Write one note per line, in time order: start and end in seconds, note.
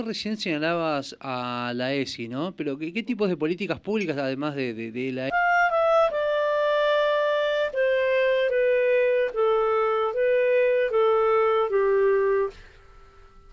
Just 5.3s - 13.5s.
5.30 5.70 F5
5.70 6.10 E5
6.10 7.70 D5
7.73 8.49 C5
8.49 9.29 B4
9.33 10.13 A4
10.13 10.90 B4
10.90 11.69 A4
11.69 12.49 G4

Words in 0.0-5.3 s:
recién señalabas a la ESI, ¿no? Pero ¿qué, tipos de políticas públicas, además de, la